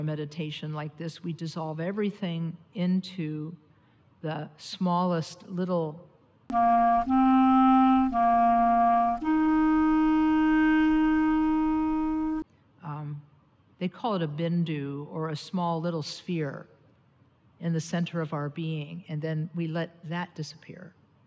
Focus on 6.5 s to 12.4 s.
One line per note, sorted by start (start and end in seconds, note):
6.50 7.04 A#3
7.06 8.10 C4
8.10 9.17 A#3
9.21 12.42 D#4